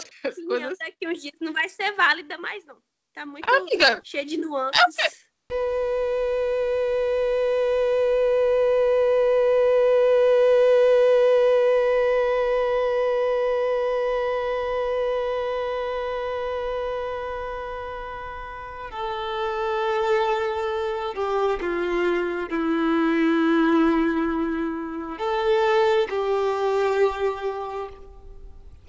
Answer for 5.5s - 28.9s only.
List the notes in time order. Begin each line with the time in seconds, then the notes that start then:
5.50 B4
18.90 A4
21.14 G4
21.60 F4
22.49 E4
25.18 A4
26.09 G4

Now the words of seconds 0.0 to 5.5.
as coisas... daqui uns dias não vai ser válida mais, não. Tá muito amiga, cheio de nuances.